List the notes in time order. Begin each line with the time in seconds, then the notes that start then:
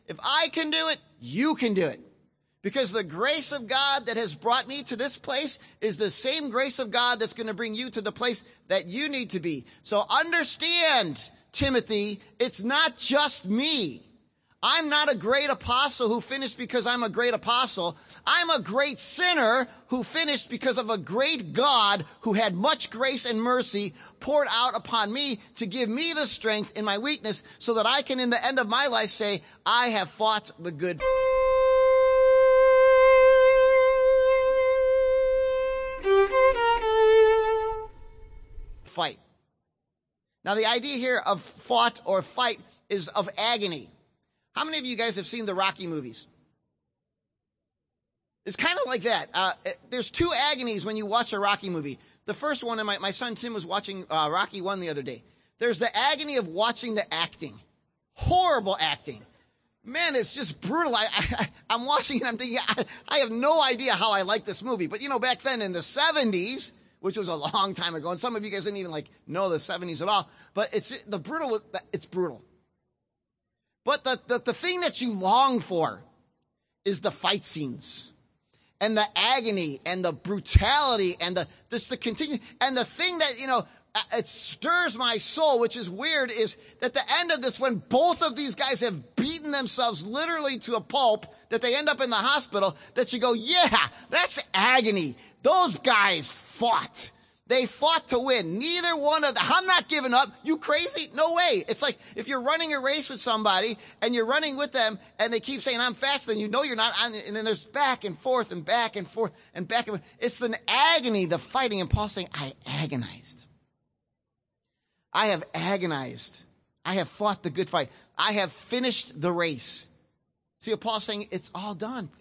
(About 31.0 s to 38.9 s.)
31.00 C5
36.03 G4
36.30 C5
36.54 A#4
36.80 A4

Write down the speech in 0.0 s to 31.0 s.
If I can do it, you can do it. Because the grace of God that has brought me to this place is the same grace of God that's going to bring you to the place that you need to be. So understand, Timothy, it's not just me. I'm not a great apostle who finished because I'm a great apostle. I'm a great sinner who finished because of a great God who had much grace and mercy poured out upon me to give me the strength in my weakness so that I can in the end of my life say, I have fought the good